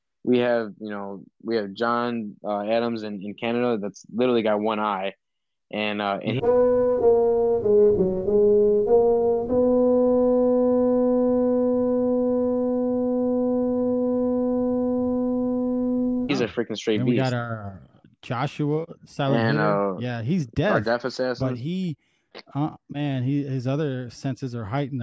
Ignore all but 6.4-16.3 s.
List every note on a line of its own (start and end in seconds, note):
6.42 7.00 B3
7.00 7.62 A#3
7.62 7.93 G#3
7.97 8.26 F#3
8.26 8.86 G#3
8.86 9.48 A#3
9.48 16.29 B3